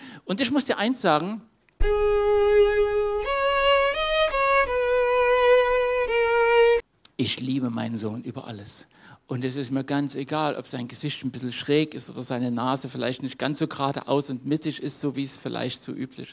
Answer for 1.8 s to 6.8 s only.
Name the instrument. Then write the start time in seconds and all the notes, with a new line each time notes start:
violin
1.82 G#4
3.24 C#5
3.94 D#5
4.31 C#5
4.66 B4
6.07 A#4